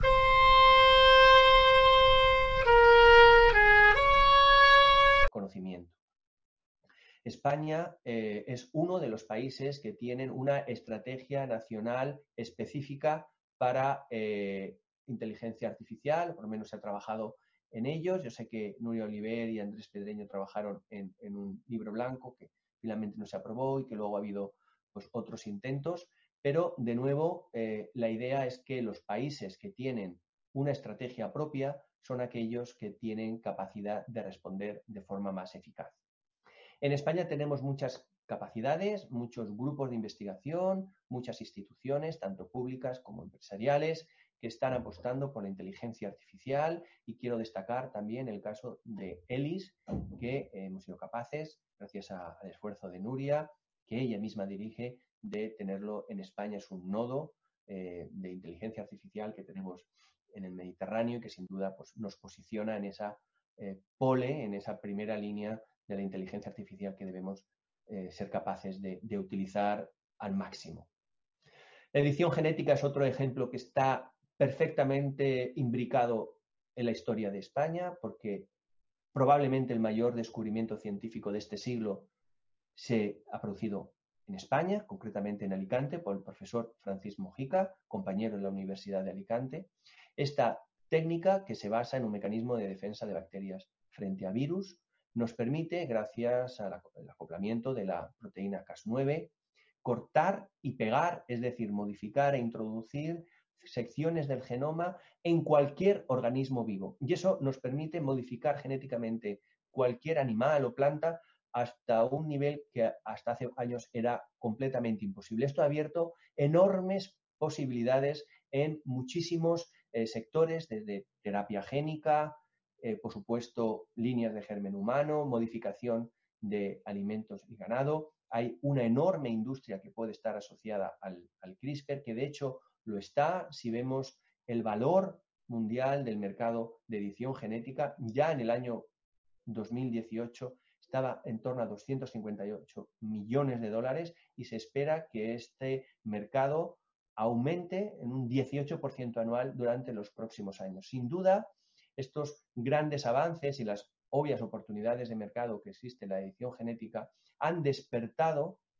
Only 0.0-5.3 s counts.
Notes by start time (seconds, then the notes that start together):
0.03 C5
2.65 A#4
3.53 G#4
3.95 C#5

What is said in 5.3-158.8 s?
conocimiento. España eh, es uno de los países que tienen una estrategia nacional específica para eh, inteligencia artificial, por lo menos se ha trabajado en ellos. Yo sé que Nuria Oliver y Andrés Pedreño trabajaron en, un libro blanco que finalmente no se aprobó y que luego ha habido pues, otros intentos. Pero, de nuevo, eh, la idea es que los países que tienen una estrategia propia son aquellos que tienen capacidad de responder de forma más eficaz. En España tenemos muchas capacidades, muchos grupos de investigación, muchas instituciones, tanto públicas como empresariales, que están apostando por la inteligencia artificial y quiero destacar también el caso de ELIS, que hemos sido capaces, gracias al esfuerzo de Nuria, que ella misma dirige, de tenerlo en España. Es un nodo eh, de inteligencia artificial que tenemos en el Mediterráneo y que sin duda pues, nos posiciona en esa eh, pole, en esa primera línea de la inteligencia artificial que debemos eh, ser capaces de utilizar al máximo. La edición genética es otro ejemplo que está perfectamente imbricado en la historia de España, porque probablemente el mayor descubrimiento científico de este siglo se ha producido en España, concretamente en Alicante, por el profesor Francis Mojica, compañero en la Universidad de Alicante. Esta técnica, que se basa en un mecanismo de defensa de bacterias frente a virus, nos permite, gracias al acoplamiento de la proteína Cas9, cortar y pegar, es decir, modificar e introducir secciones del genoma en cualquier organismo vivo. Y eso nos permite modificar genéticamente cualquier animal o planta hasta un nivel que hasta hace años era completamente imposible. Esto ha abierto enormes posibilidades en muchísimos eh, sectores, desde terapia génica, eh, por supuesto, líneas de germen humano, modificación de alimentos y ganado. Hay una enorme industria que puede estar asociada al, al CRISPR, que de hecho lo está si vemos el valor mundial del mercado de edición genética. Ya en el año 2018 estaba en torno a 258 millones de dólares y se espera que este mercado aumente en un 18% anual durante los próximos años. Sin duda, estos grandes avances y las obvias oportunidades de mercado que existe en la edición genética han despertado